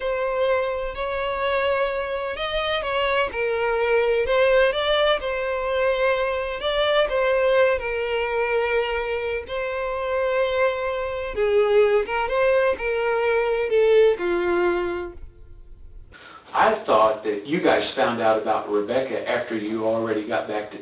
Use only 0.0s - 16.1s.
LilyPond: \new Staff \with { instrumentName = "violin" } { \time 4/4 \tempo 4 = 127 c''2 cis''2~ | cis''4 dis''4 cis''4 ais'4~ | ais'4 c''4 d''4 c''4~ | c''2 d''4 c''4~ |
c''8 ais'2.~ ais'8 | c''1 | gis'4. ais'8 c''4 ais'4~ | ais'4 a'4 f'2 | }